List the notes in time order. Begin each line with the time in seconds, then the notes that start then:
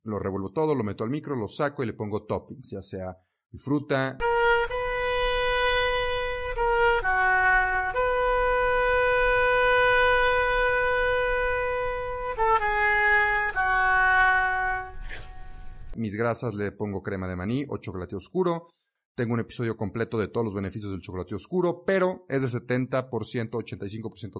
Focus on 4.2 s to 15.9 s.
4.20 A#4
4.69 B4
6.56 A#4
7.02 F#4
7.94 B4
12.37 A4
12.59 G#4
13.54 F#4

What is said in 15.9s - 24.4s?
mis grasas, le pongo crema de maní o chocolate oscuro. Tengo un episodio completo de todos los beneficios del chocolate oscuro, pero es de 70%, 85%